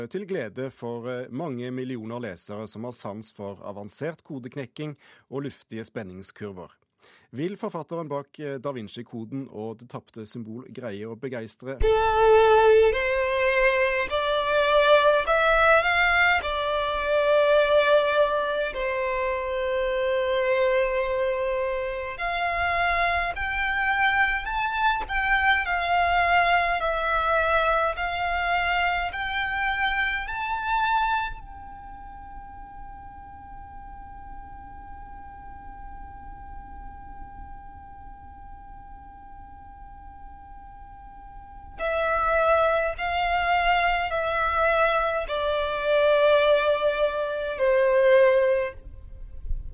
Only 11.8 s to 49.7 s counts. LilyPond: \new Staff \with { instrumentName = "violin" } { \time 4/4 \tempo 4 = 52 a'4 c''4 d''4 e''8 f''8 | d''2 c''2~ | c''4 f''4 g''4 a''8 g''8 | f''4 e''4 f''4 g''4 |
a''4 g''2.~ | g''1~ | g''2 e''4 f''4 | e''4 d''2 c''4 | }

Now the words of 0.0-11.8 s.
til glede for eh, mange millioner lesere som har sans for avansert kodeknekking og luftige spenningskurver. Vil forfatteren bak eh, Da Vinci-koden og Det tapte symbol greie å begeistre